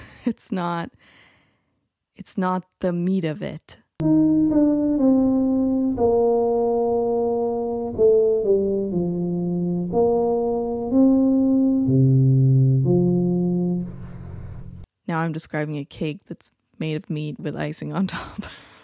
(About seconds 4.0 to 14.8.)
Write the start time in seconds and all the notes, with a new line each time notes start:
4.00 D#4
4.50 D4
4.97 C4
5.97 A#3
7.96 A3
8.44 G3
8.91 F3
9.92 A#3
10.91 C4
11.86 C3
12.84 F3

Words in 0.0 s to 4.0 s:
It's not it's not the meat of it.